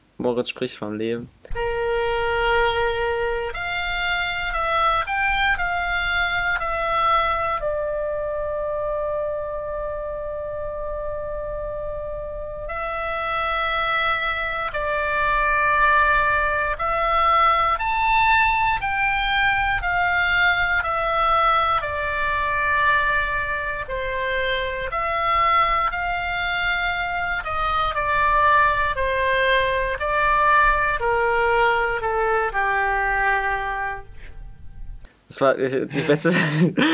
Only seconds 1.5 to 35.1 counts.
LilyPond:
\new Staff \with { instrumentName = "oboe" } { \time 4/4 \tempo 4 = 59 ais'2 f''4 e''8 g''8 | f''4 e''4 d''2~ | d''2. e''4~ | e''4 d''2 e''4 |
a''4 g''4 f''4 e''4 | d''2 c''4 e''4 | f''4. dis''8 d''4 c''4 | d''4 ais'4 a'8 g'4. | }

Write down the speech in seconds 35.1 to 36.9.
Das war äh, die beste,